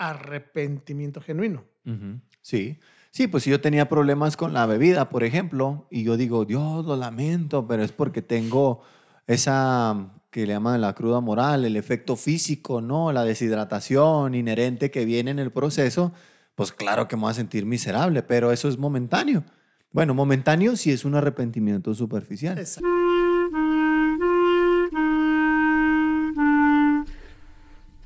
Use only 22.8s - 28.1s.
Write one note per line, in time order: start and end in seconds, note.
22.80 23.49 F4
23.49 24.17 D#4
24.17 24.88 F4
24.91 26.33 D#4
26.33 27.04 D4